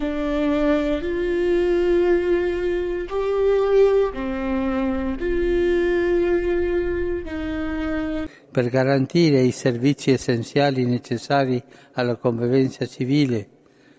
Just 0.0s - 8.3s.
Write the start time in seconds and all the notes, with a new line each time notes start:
0.00 D4
1.01 F4
3.09 G4
4.13 C4
5.20 F4
7.25 D#4